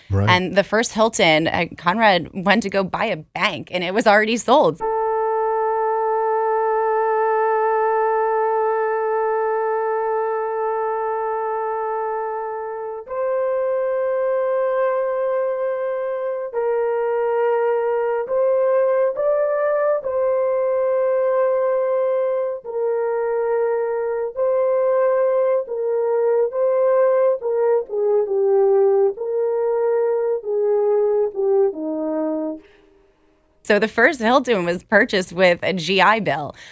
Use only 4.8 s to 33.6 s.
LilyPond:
\new Staff \with { instrumentName = "horn" } { \time 4/4 \tempo 4 = 69 a'1~ | a'1~ | a'4. c''2~ c''8~ | c''4. ais'2 c''8~ |
c''8 d''4 c''2~ c''8~ | c''8 ais'2 c''4. | ais'4 c''4 ais'8 gis'8 g'4 | ais'4. gis'4 g'8 dis'4 | }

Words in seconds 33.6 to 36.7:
So the first Hilton was purchased with a GI Bill.